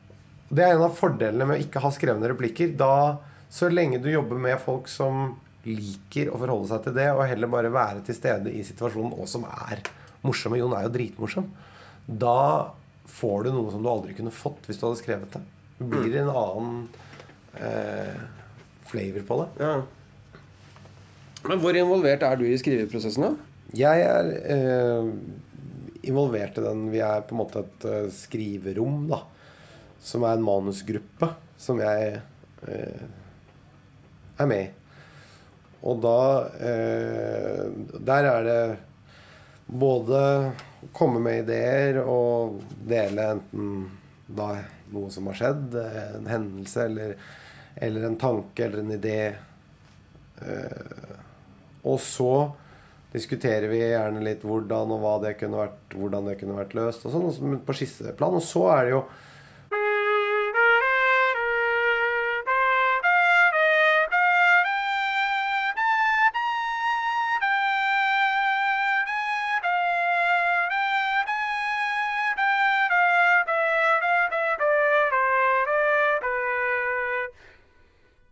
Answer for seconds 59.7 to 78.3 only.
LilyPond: \new Staff \with { instrumentName = "trumpet" } { \time 4/4 \tempo 4 = 109 gis'4. ais'8 c''4 ais'4~ | ais'4 c''4 f''4 dis''4 | f''4 g''2 a''4 | ais''2 g''2~ |
g''4 gis''4 f''2 | g''4 gis''2 g''4 | f''4 e''4 f''8 e''8 d''4 | c''4 d''4 b'2 | }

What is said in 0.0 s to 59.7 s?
Det er en av fordelene med å ikke ha skrevne replikker. Da, så lenge du jobber med folk som liker å forholde seg til det, og heller bare være til stede i situasjonen, og som er morsomme Jon er jo dritmorsom. Da får du noe som du aldri kunne fått hvis du hadde skrevet det. Det blir en annen eh, flavor på det. Ja. Men hvor involvert er du i skriveprosessen, da? Jeg er eh, involvert i den. Vi er på en måte et eh, skriverom, da. Som er en manusgruppe som jeg eh, er med i. Og da eh, Der er det både å komme med ideer og dele enten da noe som har skjedd, en hendelse eller, eller en tanke eller en idé. Eh, og så diskuterer vi gjerne litt hvordan og hva det kunne vært, hvordan det kunne vært løst. og sånn, på skisseplan. Og så er det jo